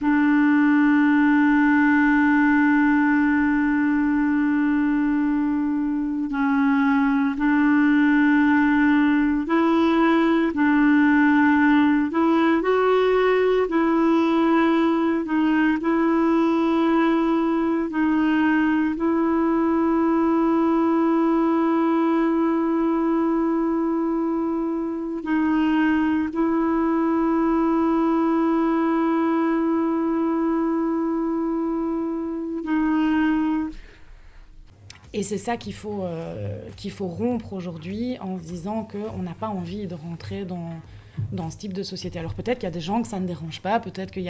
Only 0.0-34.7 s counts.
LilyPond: \new Staff \with { instrumentName = "clarinet" } { \time 4/4 \tempo 4 = 57 d'1~ | d'2 cis'4 d'4~ | d'4 e'4 d'4. e'8 | fis'4 e'4. dis'8 e'4~ |
e'4 dis'4 e'2~ | e'1 | dis'4 e'2.~ | e'2. dis'4 | }